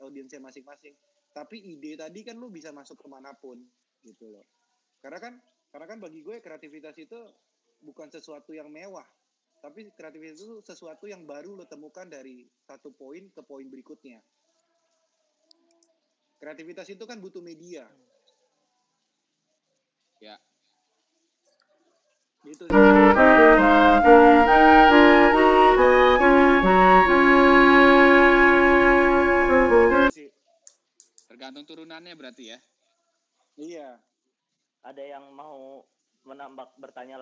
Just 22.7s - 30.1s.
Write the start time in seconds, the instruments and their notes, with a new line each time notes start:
22.70 bassoon G3, clarinet D4, oboe A#4, flute A#4
22.94 oboe A4
23.14 bassoon C4, clarinet D#4, oboe G4, flute D#5
23.36 bassoon A#3
23.56 bassoon G#3, oboe C5, flute F5
24.01 bassoon A#3, clarinet D4, oboe A#4
24.44 clarinet D#4, bassoon D#4, flute G5
24.88 bassoon D4, clarinet F4, flute G#5
25.31 bassoon D#4, clarinet F#4, flute A#5
25.75 bassoon B3, oboe D#5, flute G#5
26.17 bassoon C#4, clarinet F4, oboe C#5
26.62 bassoon F#3, clarinet F#4, flute A#5
27.04 bassoon C#4, clarinet F4, flute G#5
29.48 bassoon C4
29.69 bassoon A#3
29.89 bassoon C#4, oboe C5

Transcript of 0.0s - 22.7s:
audiensnya masing-masing. Tapi ide tadi kan lo bisa masuk ke mana pun gitu loh. Karena kan karena kan bagi gue kreativitas itu bukan sesuatu yang mewah, tapi kreativitas itu sesuatu yang baru lo temukan dari satu poin ke poin berikutnya. Kreativitas itu kan butuh media. Ya. Gitu